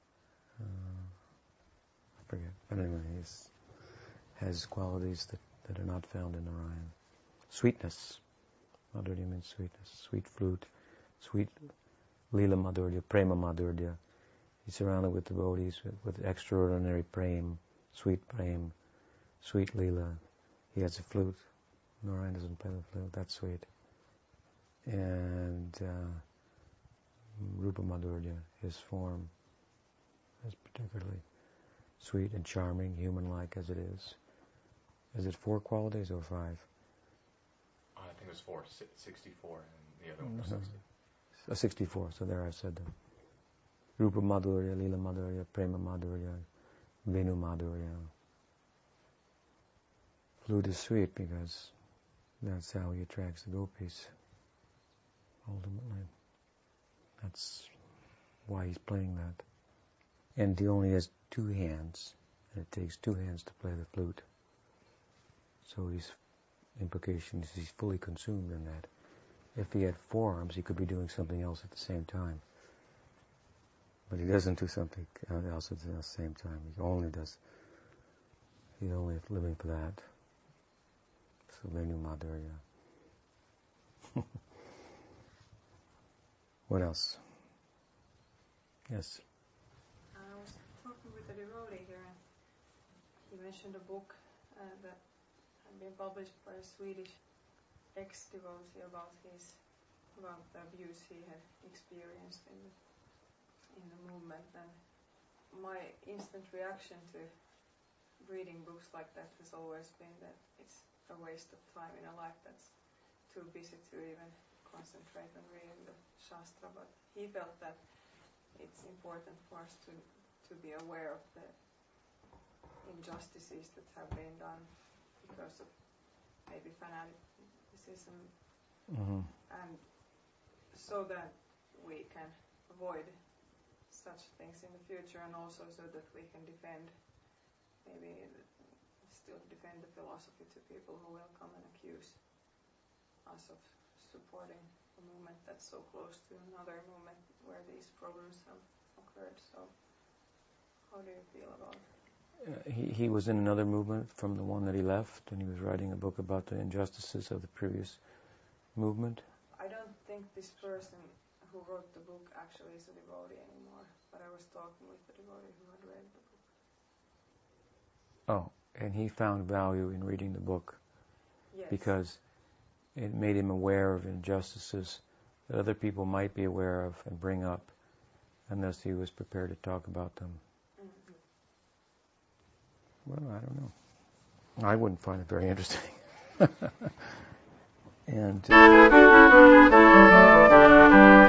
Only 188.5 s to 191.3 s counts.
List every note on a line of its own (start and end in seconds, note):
188.50 188.90 A3
188.50 188.90 E4
188.50 188.69 A4
188.50 188.69 C#5
188.71 188.89 G#4
188.71 188.90 B4
188.89 189.10 D4
188.89 189.49 F#4
188.89 189.10 F#4
188.89 189.30 A4
189.10 189.29 C#4
189.10 189.30 E4
189.29 189.69 B3
189.29 189.71 D4
189.29 189.70 B4
189.50 189.69 G#4
189.69 189.90 A3
189.69 190.10 E4
189.69 190.49 A4
189.69 190.10 C#5
189.92 190.10 G3
190.10 190.30 F#3
190.10 190.50 A3
190.10 190.90 D5
190.31 190.48 E3
190.48 190.88 D3
190.48 191.29 D4
190.48 190.68 G4
190.68 190.88 F#4
190.90 191.29 G3
190.90 191.29 G4
190.90 191.29 B4